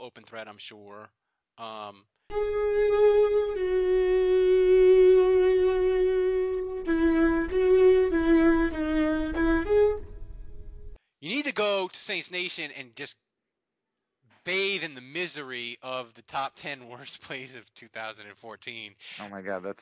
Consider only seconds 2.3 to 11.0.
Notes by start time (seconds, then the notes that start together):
2.30 G#4
3.55 F#4
6.86 E4
7.50 F#4
8.11 E4
8.71 D#4
9.35 E4
9.65 G#4